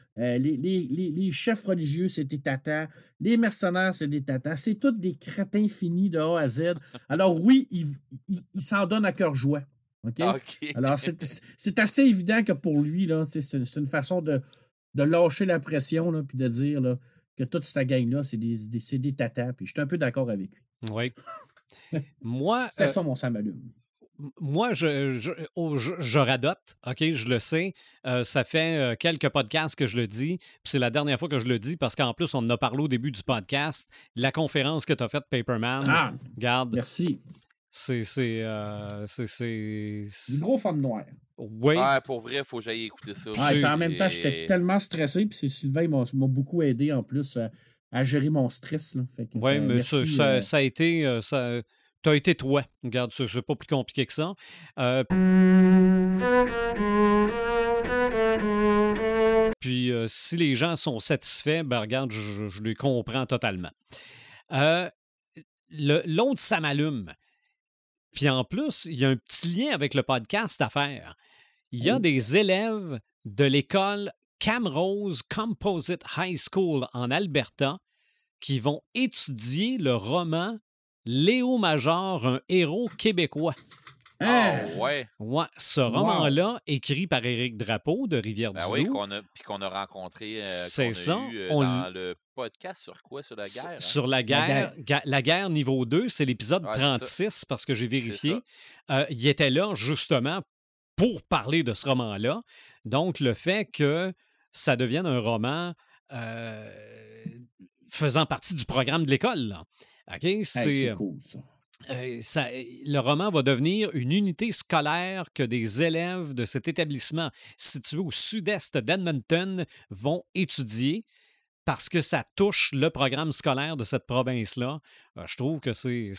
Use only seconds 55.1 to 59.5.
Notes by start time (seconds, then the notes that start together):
55.10 F#3
56.20 B3
56.48 A#3
56.77 G#3
57.29 A#3
57.88 B3
58.11 A3
58.40 G#3
58.97 A3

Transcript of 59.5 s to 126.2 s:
puis euh, si les gens sont satisfaits, ben regarde, je, je les comprends totalement. Euh, L'autre, ça m'allume. Puis en plus, il y a un petit lien avec le podcast à faire. Il y a oh. des élèves de l'école Camrose Composite High School en Alberta qui vont étudier le roman Léo Major, un héros québécois. Ah oh, ouais. Ouais, ce roman-là, wow. écrit par Éric Drapeau de Rivière-du-Loup. Ben oui, qu'on a, puis qu'on a rencontré euh, C'est ça. Eu, euh, on... dans le podcast sur quoi? Sur la guerre? Hein? Sur la guerre. La guerre, la guerre niveau 2, c'est l'épisode ouais, 36, parce que j'ai vérifié. Euh, il était là, justement, pour parler de ce roman-là. Donc, le fait que ça devienne un roman euh, faisant partie du programme de l'école. OK? C'est hey, cool, ça. Euh, ça, le roman va devenir une unité scolaire que des élèves de cet établissement situé au sud-est d'Edmonton vont étudier parce que ça touche le programme scolaire de cette province-là. Euh, je trouve que c'est